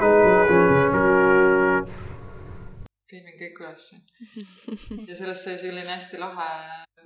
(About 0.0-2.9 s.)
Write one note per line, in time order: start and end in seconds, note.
0.00 0.23 G#3
0.00 0.47 D#4
0.00 0.94 G#4
0.00 0.92 B4
0.24 0.47 F#3
0.47 0.69 F3
0.47 1.86 C#4
0.69 0.92 C#3
0.92 1.85 F#3
0.92 1.86 F#4
0.92 1.85 A#4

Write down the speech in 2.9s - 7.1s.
filmin kõik ülesse. ja sellest sai selline hästi lahe